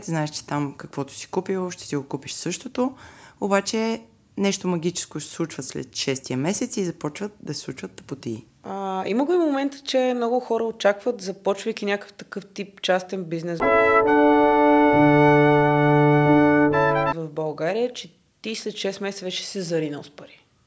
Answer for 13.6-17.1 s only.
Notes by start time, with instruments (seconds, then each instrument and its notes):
13.60 tuba C#4, trombone E4, horn A4, trumpet E5
14.03 tuba D4, trombone D4, trumpet F#5
14.93 tuba D3
16.25 tuba D4
16.70 tuba C#4, trombone E4, trumpet A5
16.94 trumpet G5
17.05 trumpet A5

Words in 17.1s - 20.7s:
в България, че ти след 6 месеца вече се заринал с пари.